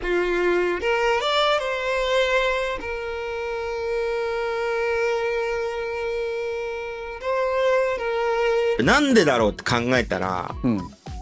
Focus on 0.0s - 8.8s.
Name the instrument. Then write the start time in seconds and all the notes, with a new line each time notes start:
violin
0.02 F4
0.80 A#4
1.21 D5
1.58 C5
2.80 A#4
7.21 C5
7.97 A#4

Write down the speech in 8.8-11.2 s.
れなんでだろうって考えたら、うん。